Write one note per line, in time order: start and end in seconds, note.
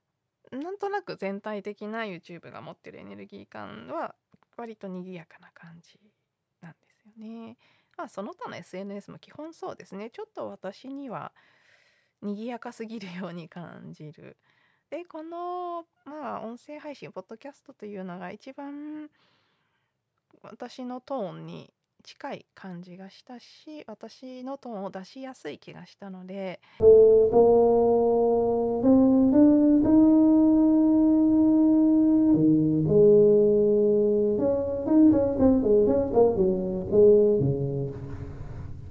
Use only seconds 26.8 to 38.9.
26.80 27.30 A3
27.31 28.82 A#3
28.82 29.32 C4
29.32 29.82 D4
29.84 32.34 D#4
32.34 32.84 D#3
32.87 34.38 G#3
34.38 34.86 C#4
34.86 35.11 D#4
35.11 35.37 C#4
35.39 35.63 C4
35.63 35.86 G#3
35.86 36.12 C#4
36.13 36.35 A#3
36.35 36.86 F#3
36.91 37.39 G#3
37.39 37.90 C#3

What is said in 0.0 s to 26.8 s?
なんとなく全体的な YouTube が持ってるエネルギー感は 割と賑やかな感じなんですよね。まあその他の SNS も基本そうですねちょっと私には 賑やかすぎるように感じる。でこのまあ音声配信ポッドキャストというのが一番私のトーンに近い感じがしたし私のトーンを出しやすい気がしたので